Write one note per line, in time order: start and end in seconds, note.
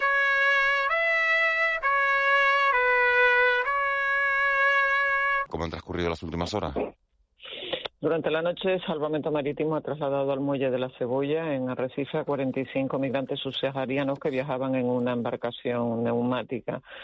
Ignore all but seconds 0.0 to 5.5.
0.00 0.88 C#5
0.88 1.79 E5
1.82 2.72 C#5
2.72 3.63 B4
3.64 5.46 C#5